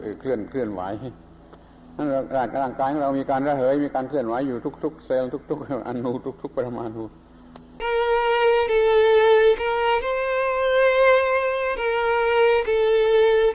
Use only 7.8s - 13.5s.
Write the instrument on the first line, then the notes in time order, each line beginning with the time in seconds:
violin
7.80 A#4
8.68 A4
9.58 A#4
10.01 C5
11.76 A#4
12.65 A4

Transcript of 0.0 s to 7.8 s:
เคลื่อนเคลื่อนไหวนั่นร่างร่างกายของเรามีการระเหย มีการเคลื่อนไหวอยู่ทุก ๆ เซลล์ทุก ๆอนูทุก ๆ ประมาณู